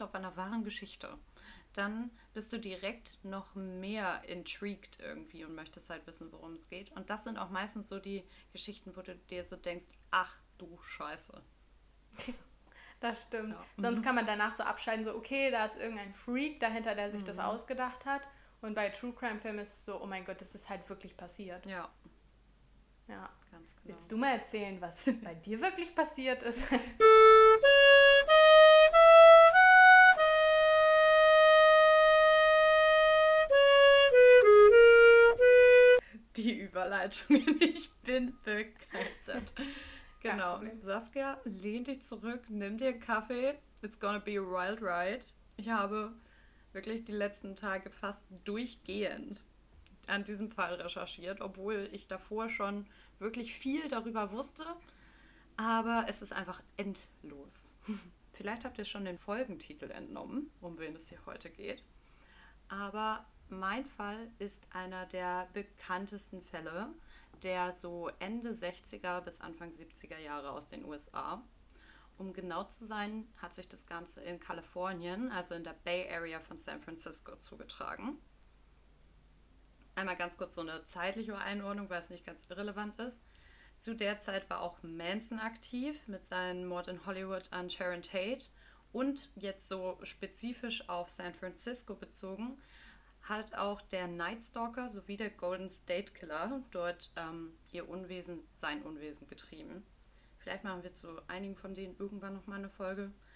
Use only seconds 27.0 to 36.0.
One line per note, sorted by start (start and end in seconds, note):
27.00 27.59 A4
27.62 28.25 C#5
28.27 28.90 D#5
28.91 29.52 E5
29.52 30.15 F#5
30.16 33.47 D#5
33.49 34.11 C#5
34.11 34.42 B4
34.42 34.70 G#4
34.70 35.33 A#4
35.38 35.99 B4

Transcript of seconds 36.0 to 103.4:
Die Überleitung. Ich bin begeistert. Genau. Saskia, lehn dich zurück, nimm dir einen Kaffee. It's gonna be a wild ride. Ich habe wirklich die letzten Tage fast durchgehend an diesem Fall recherchiert, obwohl ich davor schon wirklich viel darüber wusste. Aber es ist einfach endlos. Vielleicht habt ihr schon den Folgentitel entnommen, um wen es hier heute geht. Aber mein Fall ist einer der bekanntesten Fälle der so Ende 60er bis Anfang 70er Jahre aus den USA. Um genau zu sein, hat sich das Ganze in Kalifornien, also in der Bay Area von San Francisco, zugetragen. Einmal ganz kurz so eine zeitliche Einordnung, weil es nicht ganz irrelevant ist. Zu der Zeit war auch Manson aktiv mit seinem Mord in Hollywood an Sharon Tate und jetzt so spezifisch auf San Francisco bezogen, hat auch der Night Stalker sowie der Golden State Killer dort ähm, ihr Unwesen, sein Unwesen getrieben. Vielleicht machen wir zu einigen von denen irgendwann nochmal eine Folge.